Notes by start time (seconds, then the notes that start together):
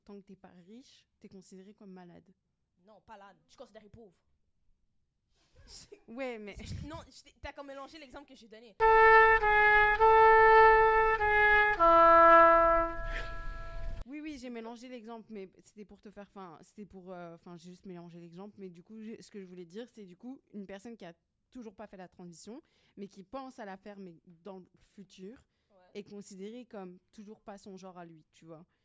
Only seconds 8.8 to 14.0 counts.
8.80 A4
9.41 G#4
9.99 A4
11.19 G#4
11.77 E4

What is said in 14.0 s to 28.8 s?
oui, oui, j'ai mélangé l'exemple, mais c'était pour te faire, enfin, c'était pour, euh, enfin, j'ai juste mélangé l'exemple, mais du coup, ce que je voulais dire, c'est du coup une personne qui a toujours pas fait la transition, mais qui pense à la faire, mais dans le futur, Ouais. est considérée comme toujours pas son genre à lui, tu vois.